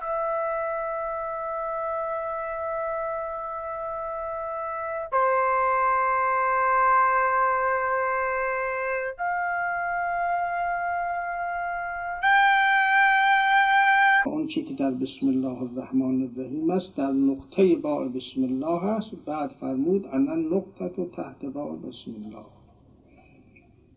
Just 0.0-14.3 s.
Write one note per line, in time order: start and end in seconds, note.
0.00 5.08 E5
5.11 9.17 C5
9.17 12.21 F5
12.21 14.25 G5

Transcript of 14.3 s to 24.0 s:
اون چی که در بسم الله الرحمن الرحیم است در نقطه با بسم الله است. بعد فرمود انا نقطه تحت با بسم الله.